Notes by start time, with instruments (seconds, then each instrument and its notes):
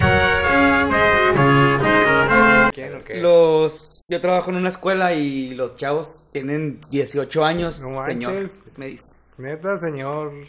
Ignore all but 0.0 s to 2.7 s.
0.00 double bass F#3, cello A#4, trumpet C#5 F#5
0.42 double bass C#4, cello G#4, trumpet F5
0.89 double bass G#3, trumpet C5 D#5
1.13 cello F#4
1.34 double bass C#3, cello F4, trumpet G#4 C#5
1.79 double bass G#3, cello D#4, trumpet C5 D#5
2.03 cello C#4, trumpet A#4
2.26 double bass A3, cello C4, trumpet C5 F5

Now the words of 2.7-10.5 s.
¿Quién o qué? Los, yo trabajo en una escuela y los chavos tienen 18 años, No señor, me dicen. Neta, señor,